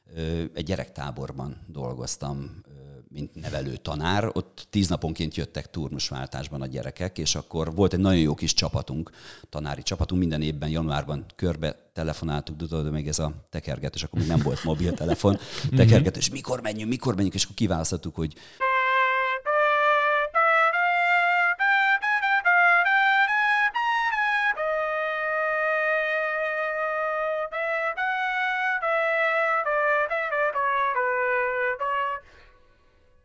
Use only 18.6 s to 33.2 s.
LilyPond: \new Staff \with { instrumentName = "trumpet" } { \time 4/4 \tempo 4 = 141 c''2 d''2 | e''4 f''2 g''4 | gis''8 g''8 f''4 g''4 gis''4 | ais''4 gis''4 dis''2~ |
dis''1~ | dis''4 e''4 fis''2 | e''2 d''4 e''8 d''8 | cis''4 b'2 cis''4 | }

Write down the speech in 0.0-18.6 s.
egy gyerektáborban dolgoztam mint nevelő tanár, ott tíz naponként jöttek turnusváltásban a gyerekek, és akkor volt egy nagyon jó kis csapatunk, tanári csapatunk, minden évben januárban körbe telefonáltuk, tudod, még ez a tekergetős, akkor még nem volt mobiltelefon, mhm. tekergetős, mikor menjünk, mikor menjünk, és akkor kiválasztottuk, hogy